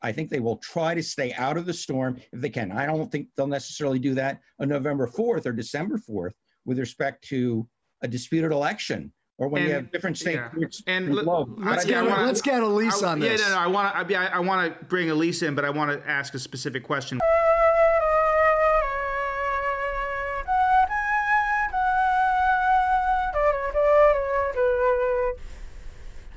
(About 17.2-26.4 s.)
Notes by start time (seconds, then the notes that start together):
17.20 E5
18.00 D#5
18.81 C#5
20.45 F#5
20.88 G#5
21.70 F#5
23.33 D5
23.52 C#5
23.73 D5
24.13 C#5
24.55 B4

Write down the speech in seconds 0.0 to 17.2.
I think they will try to stay out of the storm if they can. I don't think they'll necessarily do that on November 4th or December 4th with respect to a disputed election or when and, you have different state yeah. and let, let's, get, wanna, let's get Ilyse I, on this. Yeah, no, no, I want to. I, I want to bring Ilyse in, but I want to ask a specific question,